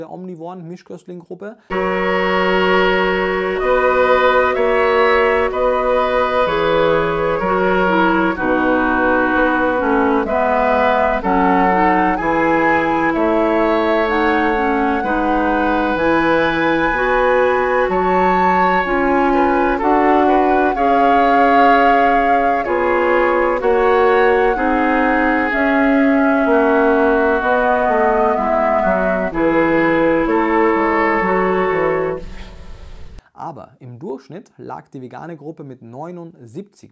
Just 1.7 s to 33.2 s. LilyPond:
<<
  \new Staff \with { instrumentName = "flute" } { \time 4/4 \tempo 4 = 63 cis''2 dis''4 e''4 | dis''4 cis''2 b'4~ | b'4 e''4 fis''4 gis''4 | e''4 fis''2 gis''4~ |
gis''4 a''4 gis''4 fis''4 | f''2 cis''4 fis''4~ | fis''4 e''2 dis''4 | e''4 b'4 cis''2 | }
  \new Staff \with { instrumentName = "oboe" } { \time 4/4 ais'2 b'4 cis''4 | b'2 ais'4 fis'4~ | fis'4 b'4 a'4 gis'4 | cis''2 b'2~ |
b'4 cis''4. b'8 a'8 b'8 | cis''2 gis'4 cis''4 | gis'2 fis'2 | e'8 fis'8 gis'4 a'2 | }
  \new Staff \with { instrumentName = "clarinet" } { \time 4/4 fis'1~ | fis'4 gis'4 fis'8 e'8 dis'4~ | dis'8 cis'8 b4 cis'8 dis'8 e'4~ | e'4 dis'8 cis'8 dis'4 e'4 |
fis'2 f'4 fis'4 | gis'2 f'4 fis'4 | dis'4 cis'2 b4~ | b4 e'2 fis'4 | }
  \new Staff \with { instrumentName = "bassoon" } { \time 4/4 fis2 b4 ais4 | b4 e4 fis4 b,4 | b8 a8 gis4 fis4 e4 | a2 gis4 e4 |
b4 fis4 cis'4 d'4 | cis'2 b4 ais4 | c'4 cis'4 ais4 b8 a8 | gis8 fis8 e4 a8 gis8 fis8 e8 | }
>>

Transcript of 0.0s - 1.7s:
der omnivoren Mischköstling-Gruppe,